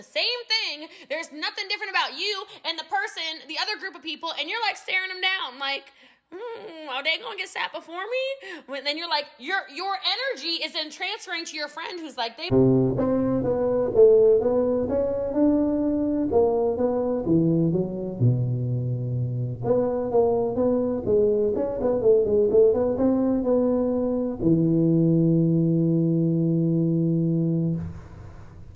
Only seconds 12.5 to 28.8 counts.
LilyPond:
\new Staff \with { instrumentName = "tuba" } { \time 4/4 \tempo 4 = 126 c4 c'4 b4 a4 | b4 cis'4 d'2 | ais4 b4 e4 fis4 | b,2. b4 |
ais4 b4 gis4 cis'8 b8 | a8 gis8 a8 b8 c'4 b4~ | b4 e2.~ | e1 | }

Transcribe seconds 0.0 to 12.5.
the same thing? There's nothing different about you and the person, the other group of people, and you're like staring them down, like mm, are they gonna get sat before me? When then you're like, your your energy is then transferring to your friend who's like, they